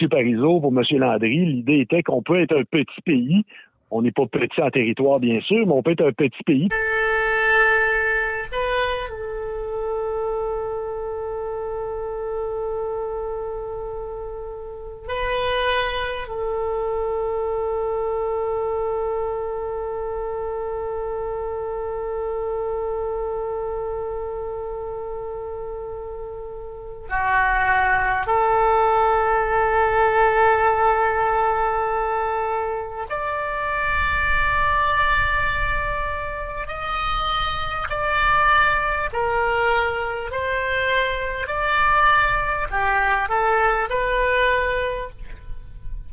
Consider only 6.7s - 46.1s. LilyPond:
\new Staff \with { instrumentName = "oboe" } { \time 4/4 \tempo 4 = 50 a'4. b'8 a'2~ | a'2. b'4 | a'1~ | a'1~ |
a'4 fis'4 a'2~ | a'2 d''2~ | d''4 dis''4 d''4 ais'4 | c''4 d''4 g'8 a'8 b'4 | }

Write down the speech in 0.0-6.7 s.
Parizeau, pour M. Landry, l'idée était qu'on peut être un petit pays, On n'est pas petit en territoire, bien sûr, mais on peut être un petit pays